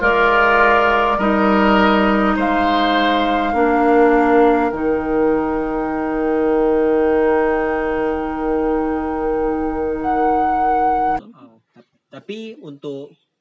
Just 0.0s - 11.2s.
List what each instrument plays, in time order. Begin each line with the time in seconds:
0.00 bassoon G#3, oboe F4, clarinet A#4, flute D5
1.17 bassoon G3, clarinet D#4, oboe A#4, flute D#5
2.36 bassoon G#3, oboe C5, flute F5
3.52 bassoon A#3, clarinet D4, oboe A#4
4.71 bassoon D#3, clarinet D#4, flute G5
10.00 flute F#5